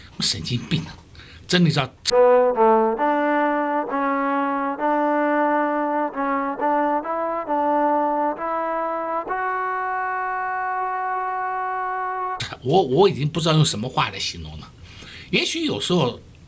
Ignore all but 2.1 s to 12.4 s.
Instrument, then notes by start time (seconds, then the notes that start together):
trombone
2.10 B3
2.54 A3
2.97 D4
3.90 C#4
4.78 D4
6.13 C#4
6.60 D4
7.03 E4
7.46 D4
8.36 E4
9.28 F#4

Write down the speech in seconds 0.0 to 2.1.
我神经病啊！真的知道，